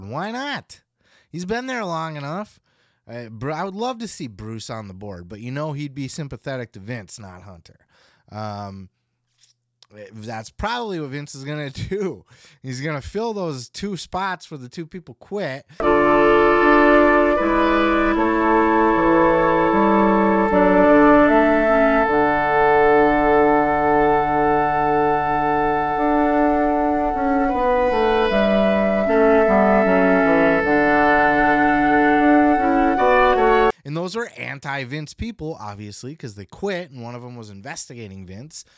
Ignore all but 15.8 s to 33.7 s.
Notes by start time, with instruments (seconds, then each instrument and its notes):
15.80 bassoon D3, clarinet F4, oboe A4, flute D5
16.60 bassoon D4
17.36 bassoon G#3, clarinet E4, oboe B4
18.15 bassoon A3, oboe A4, flute C#5
18.95 bassoon E3
19.72 bassoon G3
20.49 bassoon F#3, clarinet D4, flute D5
20.88 bassoon D3
21.28 bassoon A3, flute E5
21.66 clarinet C#4
22.04 bassoon D3, clarinet D4, flute F#5
25.96 bassoon D4
27.14 bassoon C#4
27.48 bassoon B3, oboe B4
27.90 bassoon A3
28.29 bassoon G3, flute E5
29.05 bassoon A3, clarinet C#4, oboe A4
29.46 bassoon G3, clarinet B3
29.84 bassoon F#3, clarinet C#4
30.24 bassoon E3
30.63 bassoon D3, clarinet D4, flute F#5
32.18 bassoon D4
32.57 bassoon C#4, clarinet E4
32.95 bassoon B3, clarinet F#4, oboe D5
33.35 bassoon A3, oboe C#5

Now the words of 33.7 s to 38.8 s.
And those are anti Vince people, obviously, because they quit and one of them was investigating Vince.